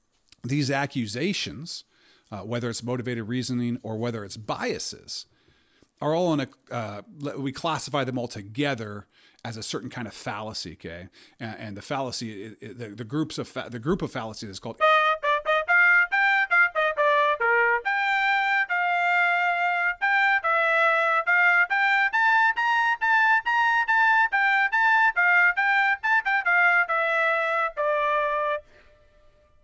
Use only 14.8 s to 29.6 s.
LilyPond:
\new Staff \with { instrumentName = "trumpet" } { \time 4/4 \tempo 4 = 139 dis''4 d''8 dis''8 f''4 g''4 | f''8 dis''8 d''4 ais'4 g''4~ | g''4 f''2. | g''4 e''2 f''4 |
g''4 a''4 ais''4 a''4 | ais''4 a''4 g''4 a''4 | f''4 g''4 a''8 g''8 f''4 | e''2 d''2 | }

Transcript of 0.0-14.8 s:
these accusations, uh, whether it's motivated reasoning or whether it's biases, are all in a uh, we classify them all together as a certain kind of fallacy, okay? And, and the fallacy, the, the groups of fa- the group of fallacies is called